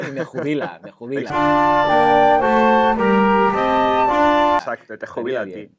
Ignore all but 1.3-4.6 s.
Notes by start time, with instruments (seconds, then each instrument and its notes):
1.30 double bass D4, trombone F4, clarinet D5, flute A5
1.87 double bass A#3, trombone D4, flute G5
2.39 double bass A3, trombone F#4, clarinet C5, flute A5
2.97 double bass G3, trombone G4, clarinet A#4, flute A#5
3.52 double bass C4, clarinet D#5, flute A5
4.06 double bass D4, trombone F4, clarinet D5